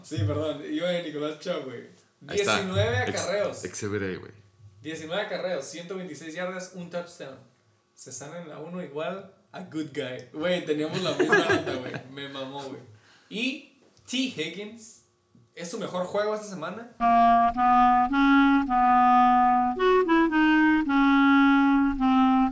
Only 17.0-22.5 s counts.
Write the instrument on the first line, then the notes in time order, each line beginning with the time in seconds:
clarinet
17.00 A#3
17.54 B3
18.09 C#4
18.67 B3
19.76 F#4
20.05 E4
20.28 D#4
20.85 C#4
21.96 C4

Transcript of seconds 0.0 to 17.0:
Sí, perdón. Yo de Nicolás Chau, güey. Ahí está. 19 Ex- acarreos. A, güey. 19 acarreos, 126 yardas, un touchdown. Se sale en la 1 igual a Good Guy. Güey, teníamos la misma nota, güey. Me mamó, güey. Y T. Higgins es su mejor juego esta semana.